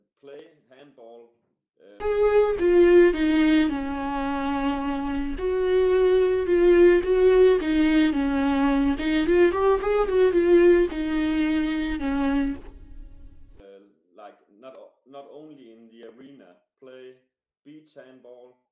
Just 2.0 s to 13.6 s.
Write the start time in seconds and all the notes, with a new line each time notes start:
2.00 G#4
2.59 F4
3.13 D#4
3.68 C#4
5.38 F#4
6.46 F4
7.03 F#4
7.60 D#4
8.13 C#4
8.98 D#4
9.27 F4
9.52 G4
9.81 G#4
10.08 F#4
10.32 F4
10.90 D#4
11.99 C#4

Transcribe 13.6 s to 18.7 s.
like not not only in the arena, play beach handball,